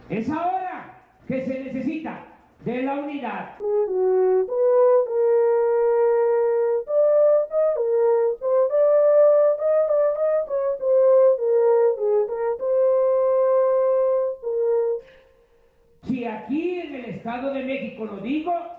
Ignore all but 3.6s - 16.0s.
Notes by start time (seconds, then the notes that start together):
3.60 G#4
3.87 F#4
4.48 B4
5.06 A#4
6.87 D5
7.50 D#5
7.76 A#4
8.41 C5
8.69 D5
9.58 D#5
9.88 D5
10.16 D#5
10.47 C#5
10.80 C5
11.38 A#4
11.97 G#4
12.28 A#4
12.59 C5
14.42 A#4